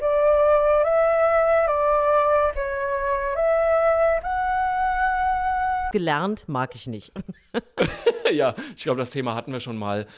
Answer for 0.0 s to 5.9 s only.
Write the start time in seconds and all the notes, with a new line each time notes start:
0.00 D5
0.84 E5
1.67 D5
2.55 C#5
3.35 E5
4.23 F#5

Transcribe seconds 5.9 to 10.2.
gelernt, mag ich nicht. ja, ich glaube, das Thema hatten wir schon mal,